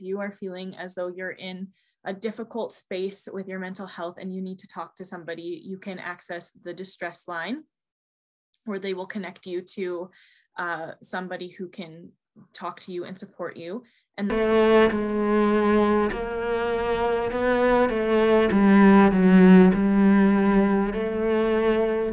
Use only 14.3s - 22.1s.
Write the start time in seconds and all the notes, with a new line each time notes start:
14.30 A3
14.91 G#3
16.12 A#3
17.31 B3
17.89 A3
18.52 G3
19.12 F#3
19.73 G3
20.93 A3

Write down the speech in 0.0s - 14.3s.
you are feeling as though you're in a difficult space with your mental health and you need to talk to somebody, you can access the distress line where they will connect you to uh, somebody who can talk to you and support you. And